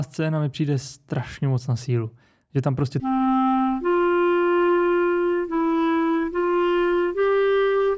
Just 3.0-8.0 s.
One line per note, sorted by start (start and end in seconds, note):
3.00 3.81 C4
3.81 5.47 F4
5.47 6.30 E4
6.31 7.14 F4
7.14 7.97 G4